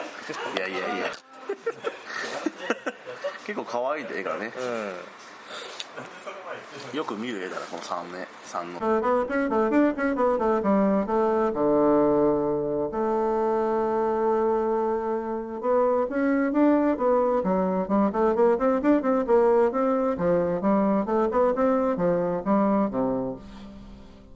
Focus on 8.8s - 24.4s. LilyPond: \new Staff \with { instrumentName = "bassoon" } { \time 4/4 \tempo 4 = 132 a8 b8 cis'8 a8 d'8 cis'8 b8 a8 | g4 a4 d2~ | d4 a2.~ | a2. b4 |
cis'4 d'4 b4 fis4 | g8 a8 ais8 c'8 d'8 c'8 ais4 | c'4 f4 g4 a8 b8 | c'4 f4 g4 c4 | }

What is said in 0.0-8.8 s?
いやいやいや。結構可愛い絵がね。うん。よく見る絵だなこの3ね3の。